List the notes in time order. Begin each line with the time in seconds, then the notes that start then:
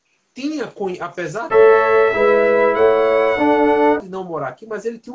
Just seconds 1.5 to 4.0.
1.50 A3 A4 C#5 E5
2.13 G#3 E4 B4
2.74 A3 C#5 F#5
3.37 D4 A4